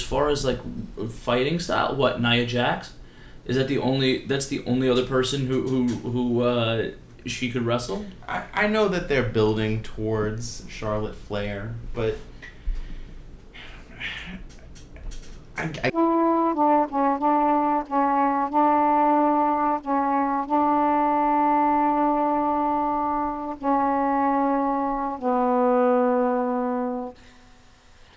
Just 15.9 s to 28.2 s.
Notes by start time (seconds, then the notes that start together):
15.90 E4
16.54 D4
16.89 C#4
17.18 D4
17.86 C#4
18.49 D4
19.80 C#4
20.46 D4
23.57 C#4
25.18 B3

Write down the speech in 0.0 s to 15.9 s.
far as like fighting style what Nia Jax is that the only that's the only other person who who who uh, she could wrestle I, I know that they're building towards Charlotte Flair, but I, I